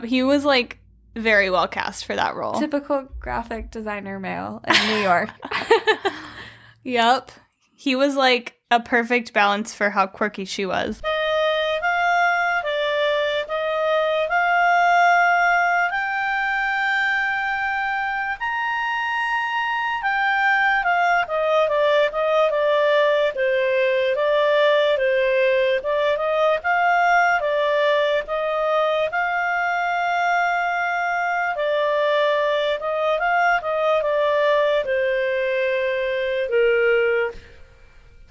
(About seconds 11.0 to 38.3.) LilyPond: \new Staff \with { instrumentName = "clarinet" } { \time 4/4 \tempo 4 = 73 dis''4 f''4 d''4 dis''4 | f''2 g''2~ | g''4 ais''2 g''4 | f''8 dis''8 d''8 dis''8 d''4 c''4 |
d''4 c''4 d''8 dis''8 f''4 | d''4 dis''4 f''2~ | f''4 d''4. dis''8 f''8 dis''8 | d''4 c''2 ais'4 | }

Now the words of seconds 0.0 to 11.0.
He was like very well cast for that role. typical graphic designer male in new york Yep. He was like a perfect balance for how quirky she was.